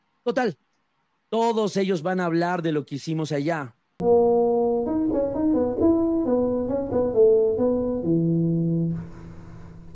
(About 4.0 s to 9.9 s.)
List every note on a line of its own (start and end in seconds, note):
4.00 4.86 A#3
4.86 5.08 D#4
5.12 5.34 C#4
5.34 5.54 D#4
5.54 5.76 B3
5.80 6.25 E4
6.25 6.68 B3
6.68 6.91 C#4
6.91 7.14 B3
7.14 7.57 A3
7.57 8.03 B3
8.03 8.93 E3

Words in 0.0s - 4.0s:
Total, todos ellos van a hablar de lo que hicimos allá.